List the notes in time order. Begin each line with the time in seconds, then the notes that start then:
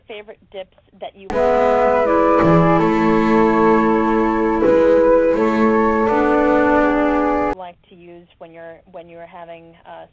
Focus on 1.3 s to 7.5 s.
1.30 G#3 B3 B4 E5
2.04 E4 D5
2.42 E3 G#4
2.79 A3 A4 C#5
4.62 G#3 B4
5.34 A3 A4 C#5
6.07 B3 D4 D5
6.83 G#4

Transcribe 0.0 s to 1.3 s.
favorite dips that you